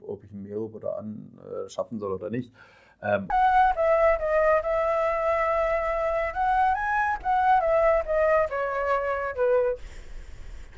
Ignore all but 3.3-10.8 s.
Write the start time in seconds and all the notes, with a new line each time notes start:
3.30 F#5
3.75 E5
4.19 D#5
4.62 E5
6.33 F#5
6.74 G#5
7.22 F#5
7.60 E5
8.05 D#5
8.49 C#5
9.35 B4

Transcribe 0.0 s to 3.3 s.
ob ich einen Mähroboter anschaffen soll oder nicht. Ähm,